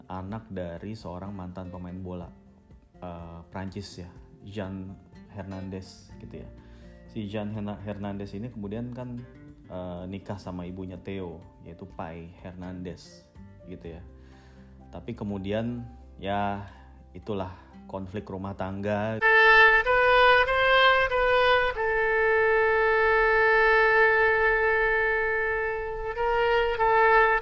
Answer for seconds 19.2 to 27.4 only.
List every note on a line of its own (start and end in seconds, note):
19.21 19.84 A4
19.85 20.46 B4
20.46 21.09 C5
21.09 21.73 B4
21.75 26.16 A4
26.16 26.78 A#4
26.78 27.41 A4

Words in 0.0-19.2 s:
anak dari seorang mantan pemain bola. Uh, Prancis ya. Jean Hernandez gitu ya. Si Jean Hernandez ini kemudian kan uh, nikah sama ibunya Theo yaitu Pai Hernandez gitu ya. Tapi kemudian ya itulah konflik rumah tangga